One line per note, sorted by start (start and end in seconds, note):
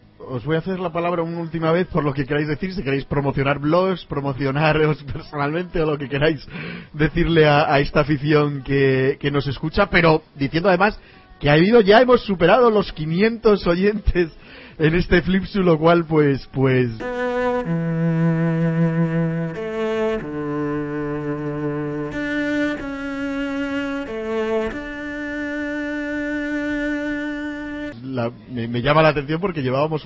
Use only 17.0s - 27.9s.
17.00 17.65 B3
17.65 19.54 E3
19.54 20.19 A3
20.21 22.11 D3
22.11 22.76 D4
22.79 24.06 C#4
24.06 24.71 A3
24.71 27.92 D4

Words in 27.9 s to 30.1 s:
la- me, me llama la atención porque llevábamos